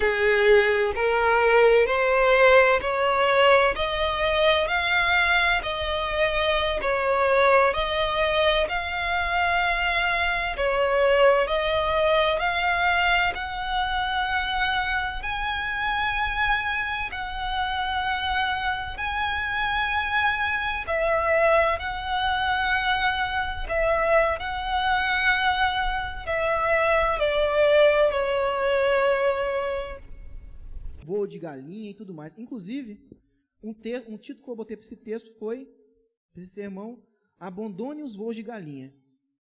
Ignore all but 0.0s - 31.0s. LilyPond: \new Staff \with { instrumentName = "violin" } { \time 4/4 \tempo 4 = 64 gis'4 ais'4 c''4 cis''4 | dis''4 f''4 dis''4~ dis''16 cis''8.~ | cis''16 dis''4 f''2 cis''8.~ | cis''16 dis''4 f''4 fis''4.~ fis''16~ |
fis''16 gis''2 fis''4.~ fis''16~ | fis''16 gis''2 e''4 fis''8.~ | fis''4~ fis''16 e''8. fis''2 | e''4 d''4 cis''2 | }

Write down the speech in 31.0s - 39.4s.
voo de galinha e tudo mais? Inclusive, um, te, um título que eu botei para esse texto foi, para esse sermão, Abandone os voos de galinha.